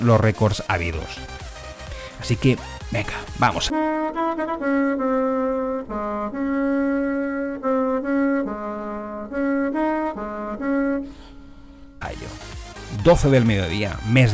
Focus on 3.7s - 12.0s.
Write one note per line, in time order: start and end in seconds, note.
3.70 4.13 D#4
4.14 4.36 E4
4.37 4.46 D#4
4.46 4.57 E4
4.60 4.97 C#4
4.97 5.83 C4
5.88 6.31 G#3
6.31 7.59 C#4
7.62 8.01 C4
8.01 8.44 C#4
8.44 9.29 G#3
9.29 9.72 C#4
9.72 10.15 D#4
10.15 10.58 G#3
10.58 11.01 C#4